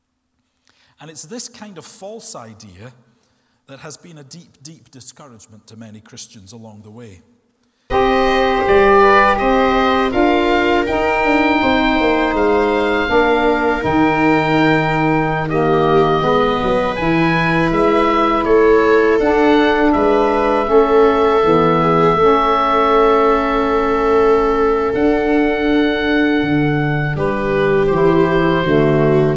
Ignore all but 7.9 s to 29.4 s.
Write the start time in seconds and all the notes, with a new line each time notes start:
7.90 C4 G4 C5 D#5
8.67 G3 D5
8.99 B4
9.37 C4 C5 D#5
10.10 D4 F4 A#4 F5
10.86 D#4 G5
11.24 D4
11.62 C4 C5
12.00 A#3
12.33 G#3 F5
13.07 A#3 D4 A#4
13.80 D#3 D#4 G5
15.49 A#3 G4 D#5
16.21 G#3 B3 B4
16.62 F#3
16.95 E3 E4 G#5
17.71 G#3 E5
18.44 A3 A4 C#5
19.19 D4 F#5
19.92 G#3 B4 E5
20.65 A3 C#4 A4
21.42 E3 B3
21.81 G#4
22.14 A3 C#4 A4
24.94 D4 F#5
26.42 D3
27.16 G3 G4 B4
27.86 E3 E4 C5
28.63 D3 A3 F#4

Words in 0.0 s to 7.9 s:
And it's this kind of false idea that has been a deep, deep discouragement to many Christians along the way.